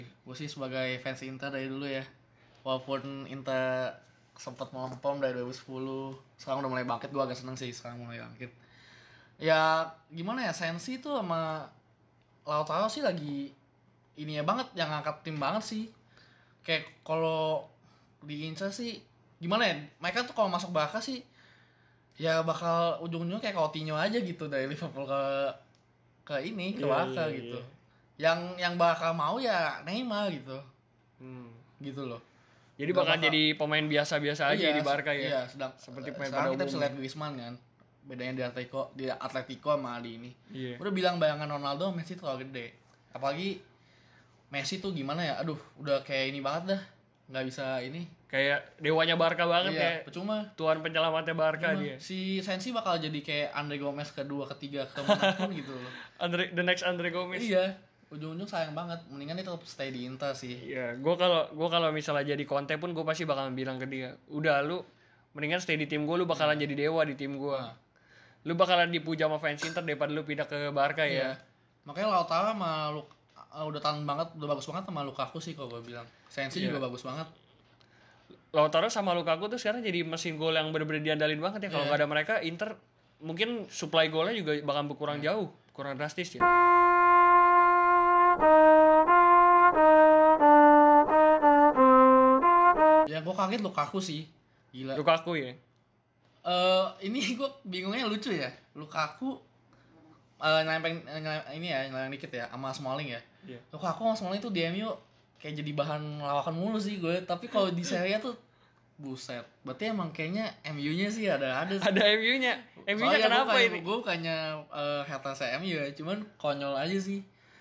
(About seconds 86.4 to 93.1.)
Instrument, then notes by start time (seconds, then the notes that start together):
trombone
86.40 F4
88.40 D#4
89.06 F4
89.73 D#4
90.39 D4
91.10 D#4
91.40 D4
91.75 C4
92.42 F4
92.75 D#4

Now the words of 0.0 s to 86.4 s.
Gue sih sebagai fans Inter dari dulu ya. Walaupun Inter sempat melempem dari 2010, sekarang udah mulai bangkit. Gue agak seneng sih sekarang mulai bangkit. Ya gimana ya Sensi tuh sama Lautaro sih lagi ini ya banget yang ngangkat tim banget sih. Kayak kalau di Inter sih gimana ya? Mereka tuh kalau masuk Barca sih ya bakal ujung-ujungnya kayak Coutinho aja gitu dari Liverpool ke ke ini ke Iya, Barca iya, gitu. iya. Yang yang Barca mau ya Neymar gitu. Hmm. Gitu loh. Jadi bakal bakal- jadi pemain biasa-biasa aja Iya, di Barca ya. Iya, sedang Seperti pemain sekarang pada kita bisa lihat Griezmann kan. Bedanya di Atletico, di Atletico sama di ini. Iya. Udah bilang bayangan Ronaldo Messi terlalu gede. Apalagi Messi tuh gimana ya? Aduh, udah kayak ini banget dah. Nggak bisa ini. Kayak dewanya Barca banget iya, ya. percuma. Tuan penyelamatnya Barca dia. Si Sensi bakal jadi kayak Andre Gomez kedua, ketiga, ke mana pun gitu loh. Andre the next Andre Gomez. iya, ujung-ujung sayang banget. Mendingan dia tetap stay di Inter sih. Iya, gue kalau gua kalau misalnya jadi konten pun gue pasti bakalan bilang ke dia, udah lu mendingan stay di tim gue, lu bakalan jadi dewa di tim gue. Nah. Lu bakalan dipuja sama fans Inter daripada lu pindah ke Barca Iya. ya. Makanya Lautaro sama Luk uh, udah tahan banget, udah bagus banget sama Lukaku sih kalau gue bilang. Sensi Iya. juga bagus banget. Lautaro sama Lukaku tuh sekarang jadi mesin gol yang bener-bener diandalin banget ya. Kalau Iya. nggak ada mereka, Inter mungkin supply golnya juga bakal berkurang Iya. jauh, kurang drastis ya.